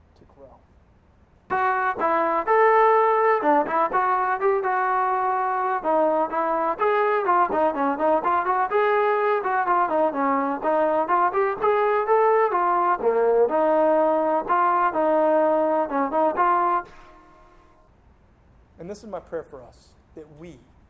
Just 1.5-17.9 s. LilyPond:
\new Staff \with { instrumentName = "trombone" } { \time 4/4 \tempo 4 = 125 fis'4 e'4 a'2 | d'8 e'8 fis'4 g'8 fis'4.~ | fis'4 dis'4 e'4 gis'4 | f'8 dis'8 cis'8 dis'8 f'8 fis'8 gis'4~ |
gis'8 fis'8 f'8 dis'8 cis'4 dis'4 | f'8 g'8 gis'4 a'4 f'4 | ais4 dis'2 f'4 | dis'2 cis'8 dis'8 f'4 | }